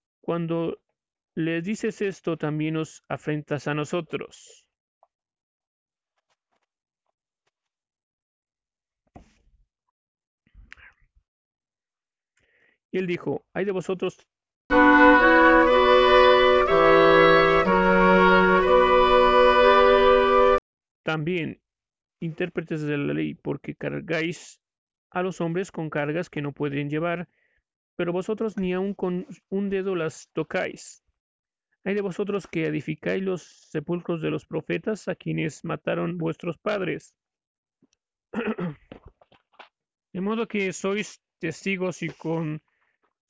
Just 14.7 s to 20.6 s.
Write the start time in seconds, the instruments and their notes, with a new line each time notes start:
14.70 bassoon B3, clarinet D4, oboe F#4, flute B4
15.19 clarinet E4, flute C#5
15.65 clarinet F#4, oboe B4, flute D5
16.66 bassoon E3, clarinet G4, oboe C#5, flute E5
17.63 bassoon F#3, clarinet F#4, oboe A#4, flute C#5
18.61 bassoon B3, oboe B4, flute D5
19.61 clarinet G4